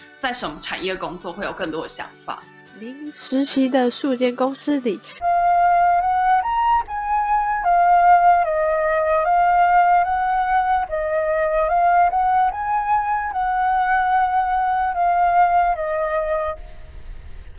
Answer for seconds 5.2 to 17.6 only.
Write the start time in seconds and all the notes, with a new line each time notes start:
5.20 F5
6.00 F#5
6.42 A#5
6.87 G#5
7.64 F5
8.44 D#5
9.24 F5
10.04 F#5
10.88 D#5
11.69 F5
12.10 F#5
12.51 G#5
13.32 F#5
14.94 F5
15.75 D#5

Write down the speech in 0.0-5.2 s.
在什么产业工作会有更多的想法。您实习的数间公司里，